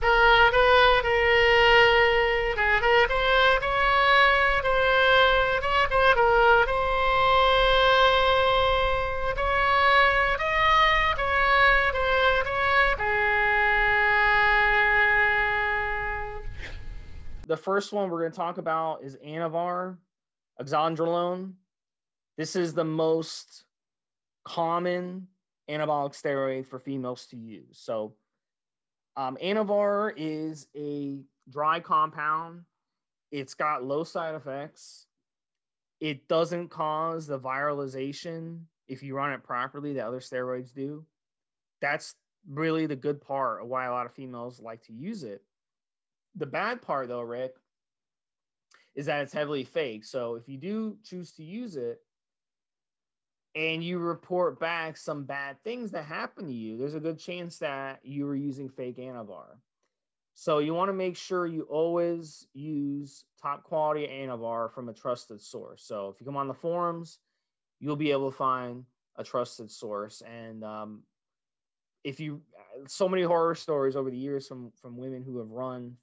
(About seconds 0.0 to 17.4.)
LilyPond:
\new Staff \with { instrumentName = "oboe" } { \time 4/4 \tempo 4 = 117 ais'4 b'4 ais'2~ | ais'4 gis'8 ais'8 c''4 cis''4~ | cis''4 c''2 cis''8 c''8 | ais'4 c''2.~ |
c''2~ c''16 cis''4.~ cis''16~ | cis''16 dis''4. cis''4. c''8.~ | c''16 cis''4 gis'2~ gis'8.~ | gis'1 | }